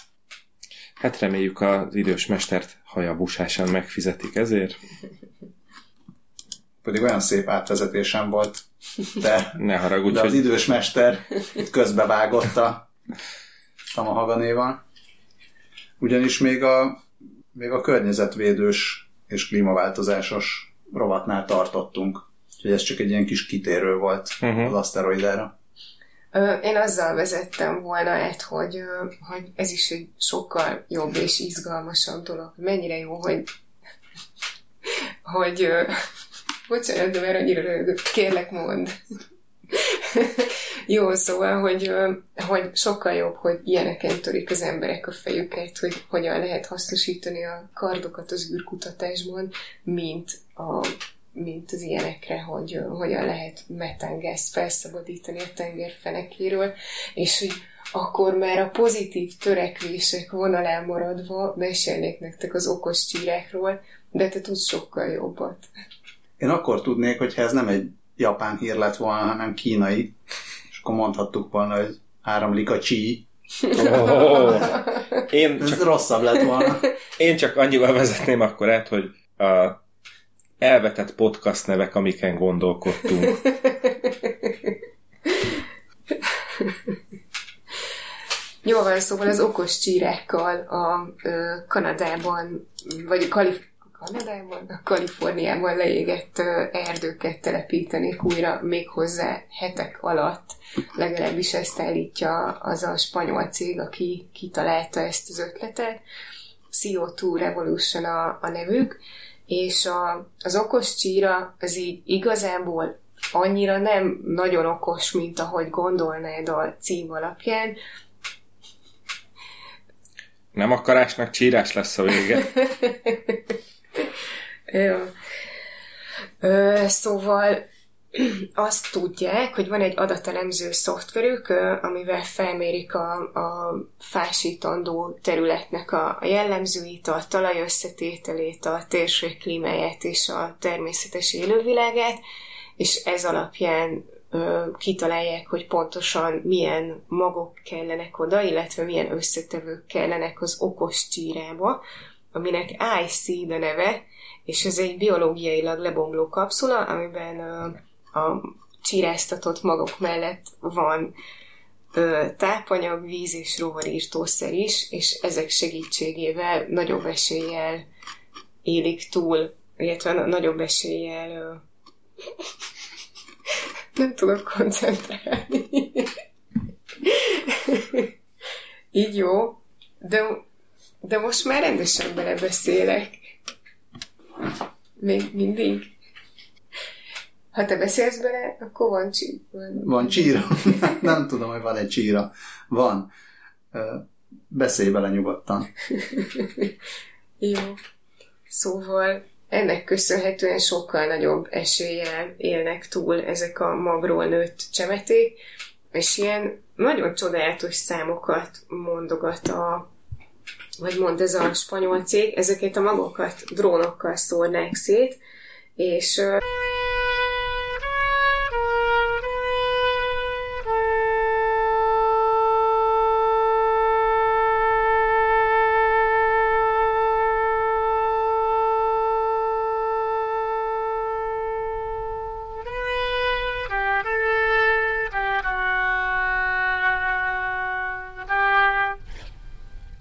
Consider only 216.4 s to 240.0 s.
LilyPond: \new Staff \with { instrumentName = "oboe" } { \time 4/4 \tempo 4 = 85 b'2 cis''4 ais'4 | b'2 a'2~ | a'1~ | a'1~ |
a'1~ | a'2. b'4~ | b'8 g'8 a'4. g'8 fis'4~ | fis'2. g'4 | }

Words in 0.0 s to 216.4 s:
Hát reméljük az idős mestert hajabusásán megfizetik ezért. Pedig olyan szép átvezetésem volt. De, Ne haragudj, de az hogy idős mester itt közbevágott a Tama Haganéval. Ugyanis még a, még a környezetvédős és klímaváltozásos rovatnál tartottunk. Úgyhogy ez csak egy ilyen kis kitérő volt uh-huh. az aszteroidára. Én azzal vezettem volna át, hogy, hogy ez is egy sokkal jobb és izgalmasabb dolog. Mennyire jó, hogy hogy bocsánat, de mert annyira rögök. Kérlek, mondd. Jó, szóval, hogy, hogy sokkal jobb, hogy ilyeneken törik az emberek a fejüket, hogy hogyan lehet hasznosítani a kardokat az űrkutatásban, mint a mint az ilyenekre, hogy hogyan lehet metángázt felszabadítani a tenger fenekéről, és hogy akkor már a pozitív törekvések vonalán maradva mesélnék nektek az okos csírákról, de te tudsz sokkal jobbat. Én akkor tudnék, hogyha ez nem egy japán hír lett volna, hanem kínai, és akkor mondhattuk volna, hogy áramlik a csí. Oh, én, Ez csak, rosszabb lett volna. én csak annyival vezetném akkor át, hogy a elvetett podcast nevek, amiken gondolkodtunk. Jó van, szóval az okos csírákkal a ö, Kanadában, vagy Kalif- Kanadában, a Kaliforniában leégett erdőket telepítenék újra méghozzá hetek alatt. Legalábbis ezt állítja az a spanyol cég, aki kitalálta ezt az ötletet. CO2 Revolution a, a nevük, és a, az okos csíra az így igazából annyira nem nagyon okos, mint ahogy gondolnád a cím alapján, Nem akarásnak csírás lesz a vége. Jó. Ö, szóval azt tudják, hogy van egy adatelemző szoftverük, amivel felmérik a, a fásítandó területnek a, a jellemzőit, a talaj összetételét, a térség klímáját és a természetes élővilágát, és ez alapján ö, kitalálják, hogy pontosan milyen magok kellenek oda, illetve milyen összetevők kellenek az okos csírába, aminek IC a neve, és ez egy biológiailag lebomló kapszula, amiben a csíráztatott magok mellett van tápanyag, víz és rovarírtószer is, és ezek segítségével nagyobb eséllyel élik túl, illetve na- nagyobb eséllyel nem tudok koncentrálni. Így jó, de, de most már rendesen belebeszélek. Még mindig. Ha te beszélsz bele, akkor van csí. Van, Van csíra? nem tudom, hogy van egy csíra. Van. Beszélj bele nyugodtan. Jó. Szóval ennek köszönhetően sokkal nagyobb eséllyel élnek túl ezek a magról nőtt csemeték, és ilyen nagyon csodálatos számokat mondogat a vagy mond ez a spanyol cég, ezeket a magokat drónokkal szórnák szét, és